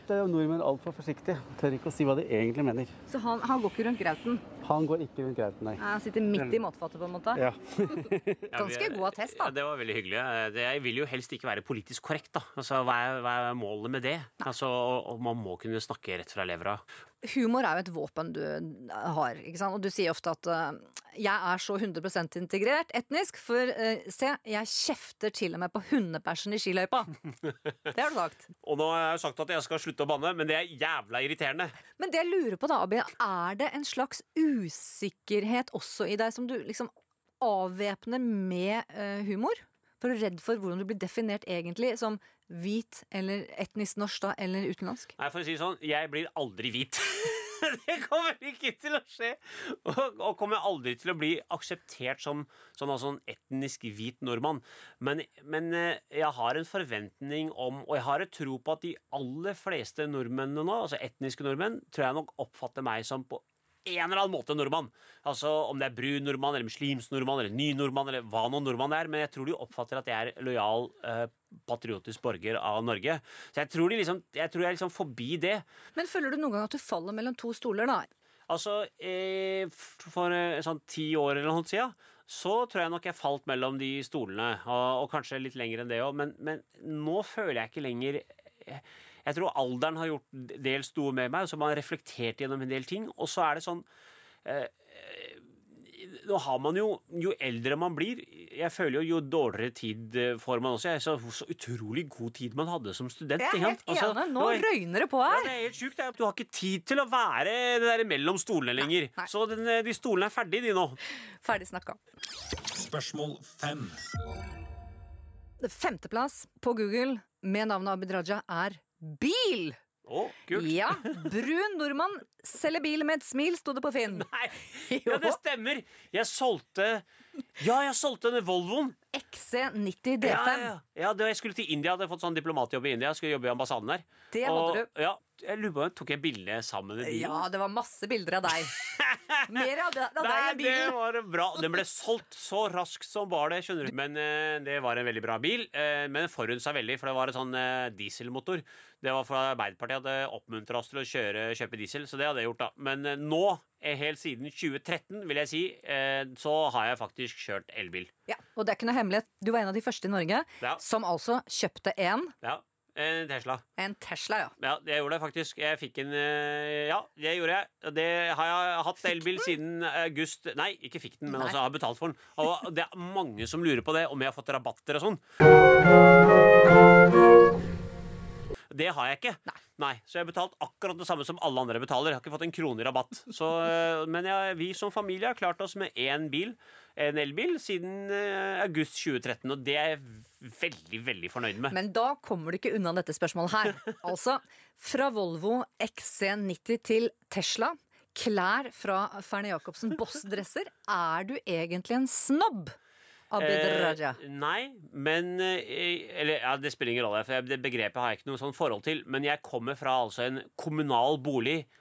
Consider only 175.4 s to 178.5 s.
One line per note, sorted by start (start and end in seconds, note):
175.40 175.83 D#3
175.40 175.83 F#4
175.40 175.60 A#4
175.40 175.84 F#5
175.60 175.81 C5
175.83 176.24 F3
175.83 176.68 G#4
175.83 176.25 C#5
175.83 176.26 F5
176.24 176.66 F#3
176.24 177.12 C5
176.24 176.67 D#5
176.67 177.11 F3
176.67 177.08 A4
176.67 177.10 F5
177.08 177.53 A#3
177.08 177.51 F4
177.08 177.55 A#4
177.08 177.55 C#5